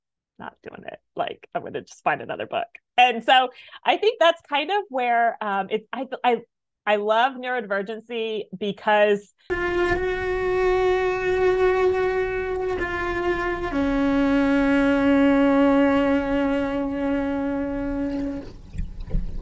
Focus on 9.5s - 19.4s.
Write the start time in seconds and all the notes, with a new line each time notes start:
9.50 F4
9.96 F#4
12.79 F4
13.71 C#4